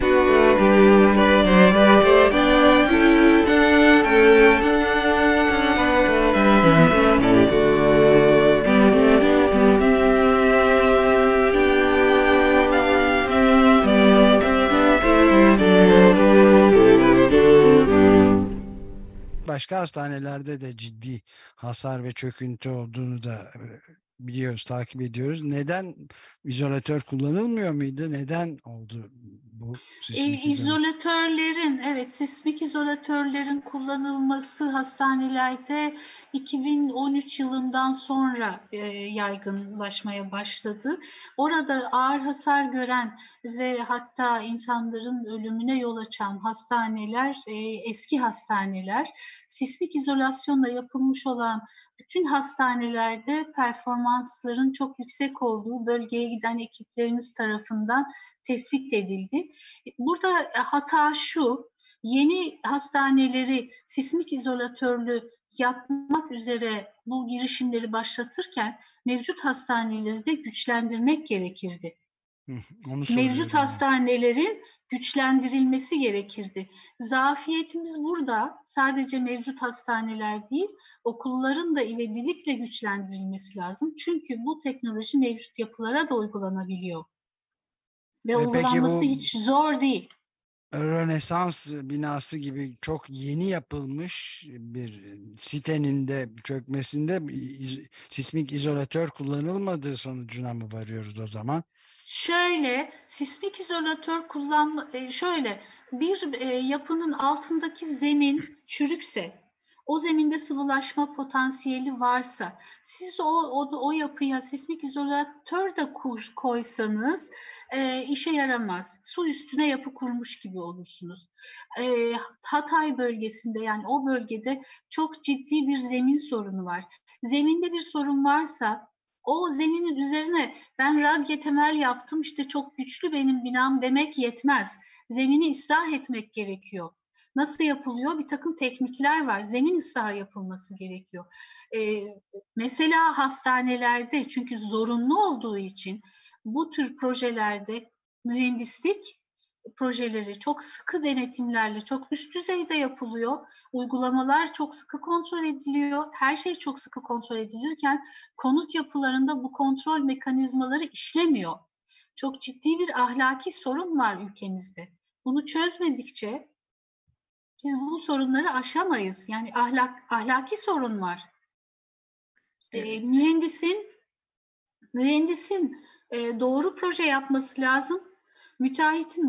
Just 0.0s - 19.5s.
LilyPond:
<<
  \new Staff \with { instrumentName = "violin" } { \time 4/4 \tempo 4 = 104 b'2 d''2 | g''2 fis''4 g''4 | fis''2. e''4~ | e''8 d''2.~ d''8~ |
d''4 e''2. | g''2 f''4 e''4 | d''4 e''2 d''8 c''8 | b'4 a'8 b'16 c''16 a'4 g'4 | }
  \new Staff \with { instrumentName = "violin" } { \time 4/4 fis'4 g'4 b'8 c''8 b'8 c''8 | d''4 a'2.~ | a'2 b'2~ | b'8 a'16 g'16 fis'2 g'4~ |
g'1~ | g'1~ | g'2 c''4 a'4 | g'2 fis'4 d'4 | }
  \new Staff \with { instrumentName = "viola" } { \time 4/4 d'2. g'4 | d'4 e'4 d'4 a4 | d'2.~ d'8 cis'16 b16 | cis'4 a2 b8 c'8 |
d'8 b8 c'2. | d'2. c'4 | b4 c'8 d'8 e'4 d'4~ | d'4 e'4 d'8 c'8 b4 | }
  \new Staff \with { instrumentName = "cello" } { \time 4/4 b8 a8 g4. fis8 g8 a8 | b4 cis'4 d'4 cis'4 | d'4. cis'8 b8 a8 g8 e8 | a8 a,8 d2 g8 a8 |
b8 g8 c'2. | b2. c'4 | g4 c'8 b8 a8 g8 fis4 | g4 c4 d4 g,4 | }
>>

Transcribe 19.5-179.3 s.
başka hastanelerde de ciddi hasar ve çöküntü olduğunu da e, biliyoruz, takip ediyoruz. Neden izolatör kullanılmıyor muydu? Neden oldu bu sismik e, izolatörlerin, evet sismik izolatörlerin kullanılması hastanelerde 2013 yılından sonra e, yaygınlaşmaya başladı. Orada ağır hasar gören ve hatta insanların ölümüne yol açan hastaneler, e, eski hastaneler, sismik izolasyonla yapılmış olan bütün hastanelerde performansların çok yüksek olduğu bölgeye giden ekiplerimiz tarafından tespit edildi. Burada hata şu, yeni hastaneleri sismik izolatörlü yapmak üzere bu girişimleri başlatırken mevcut hastaneleri de güçlendirmek gerekirdi. mevcut hastanelerin güçlendirilmesi gerekirdi. Zafiyetimiz burada sadece mevcut hastaneler değil, okulların da ivedilikle güçlendirilmesi lazım. Çünkü bu teknoloji mevcut yapılara da uygulanabiliyor. Ve e uygulanması bu... hiç zor değil. Rönesans binası gibi çok yeni yapılmış bir sitenin de çökmesinde sismik izolatör kullanılmadığı sonucuna mı varıyoruz o zaman? Şöyle sismik izolatör kullanma e, şöyle bir e, yapının altındaki zemin çürükse o zeminde sıvılaşma potansiyeli varsa siz o, o, o yapıya sismik izolatör de kur, koysanız e, işe yaramaz. Su üstüne yapı kurmuş gibi olursunuz. E, Hatay bölgesinde yani o bölgede çok ciddi bir zemin sorunu var. Zeminde bir sorun varsa o zeminin üzerine ben radye temel yaptım işte çok güçlü benim binam demek yetmez. Zemini ıslah etmek gerekiyor. Nasıl yapılıyor? Bir takım teknikler var. Zemin ıslahı yapılması gerekiyor. Ee, mesela hastanelerde çünkü zorunlu olduğu için bu tür projelerde mühendislik projeleri çok sıkı denetimlerle çok üst düzeyde yapılıyor. Uygulamalar çok sıkı kontrol ediliyor. Her şey çok sıkı kontrol edilirken konut yapılarında bu kontrol mekanizmaları işlemiyor. Çok ciddi bir ahlaki sorun var ülkemizde. Bunu çözmedikçe biz bu sorunları aşamayız. Yani ahlak ahlaki sorun var. Ee, mühendisin mühendisin e, doğru proje yapması lazım. Müteahhitin